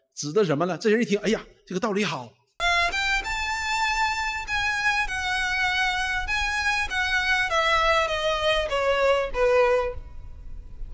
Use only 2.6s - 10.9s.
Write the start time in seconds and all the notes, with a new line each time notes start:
2.60 F5
2.92 G5
3.24 A5
4.47 G#5
5.07 F#5
6.27 G#5
6.89 F#5
7.50 E5
8.07 D#5
8.69 C#5
9.33 B4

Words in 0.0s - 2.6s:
指的什么呢？这人一听，哎呀，这个道理好。